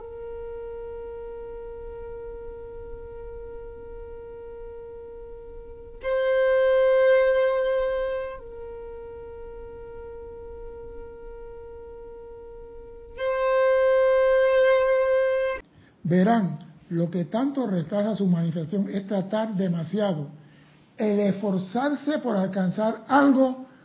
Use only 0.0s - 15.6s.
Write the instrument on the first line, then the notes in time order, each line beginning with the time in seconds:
violin
0.00 A#4
6.03 C5
8.39 A#4
13.17 C5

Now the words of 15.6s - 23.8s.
Verán, lo que tanto retrasa su manifestación es tratar demasiado, el esforzarse por alcanzar algo